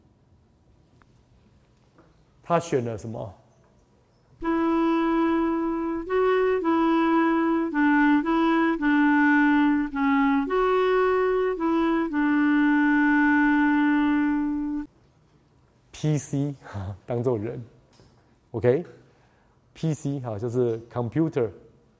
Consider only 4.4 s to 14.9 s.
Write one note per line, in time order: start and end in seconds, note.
4.42 6.07 E4
6.07 6.61 F#4
6.61 7.71 E4
7.71 8.23 D4
8.23 8.78 E4
8.78 9.88 D4
9.91 10.47 C#4
10.47 11.56 F#4
11.56 12.09 E4
12.09 14.84 D4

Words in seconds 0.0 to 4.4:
他选了什么